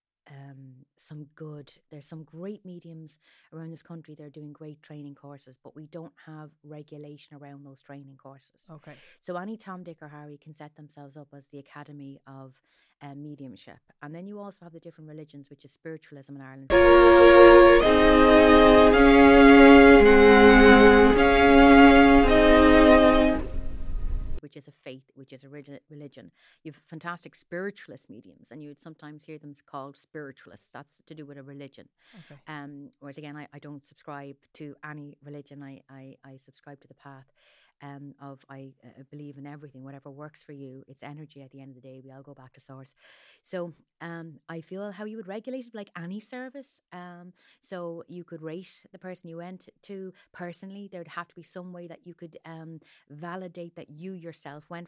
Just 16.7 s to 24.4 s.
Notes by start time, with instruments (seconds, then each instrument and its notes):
16.70 cello A#3, viola F4, violin A#4 C#5
17.80 cello C4, viola D#4, violin G#4 D#5
18.92 cello C#4, viola C#4, violin F5
19.99 cello G#3, viola C4, violin F#5
21.15 cello C#4, viola C#4, violin F5
22.23 cello C4, viola D#4, violin D#5